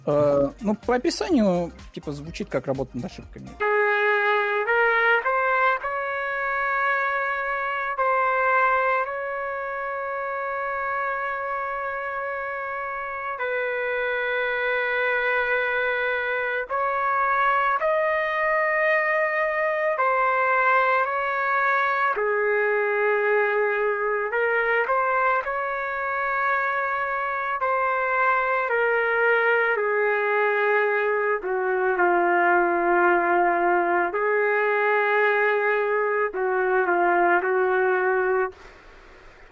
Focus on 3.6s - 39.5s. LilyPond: \new Staff \with { instrumentName = "trumpet" } { \time 4/4 \tempo 4 = 55 gis'4 ais'8 c''8 cis''2 | c''4 cis''2.~ | cis''4 b'2. | cis''4 dis''2 c''4 |
cis''4 gis'2 ais'8 c''8 | cis''2 c''4 ais'4 | gis'4. fis'8 f'2 | gis'2 fis'8 f'8 fis'4 | }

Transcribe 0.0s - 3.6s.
Э, Ну, по описанию, типа, звучит как работа над ошибками.